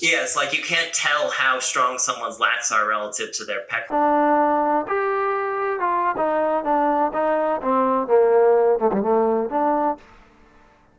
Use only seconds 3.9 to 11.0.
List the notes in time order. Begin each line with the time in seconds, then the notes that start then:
3.90 D4
4.87 G4
5.79 F4
6.17 D#4
6.64 D4
7.13 D#4
7.61 C4
8.07 A#3
8.79 A3
8.92 G3
9.02 A3
9.50 D4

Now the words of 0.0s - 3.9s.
Yeah, it's like you can't tell how strong someone's lats are relative to their pec